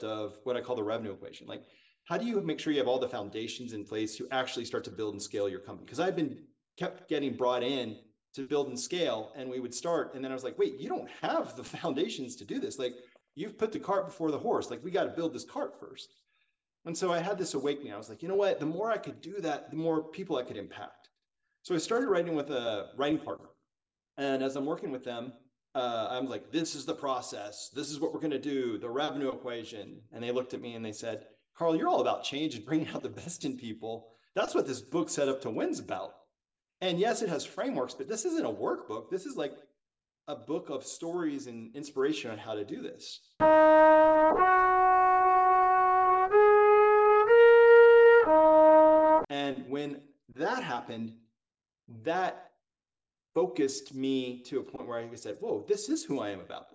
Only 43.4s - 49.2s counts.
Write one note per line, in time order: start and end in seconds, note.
43.40 44.35 D#4
44.37 46.30 F#4
46.30 47.27 G#4
47.27 48.23 A#4
48.25 49.22 D#4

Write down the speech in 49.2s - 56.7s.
And when that happened, that focused me to a point where I said, Whoa, this is who I am about.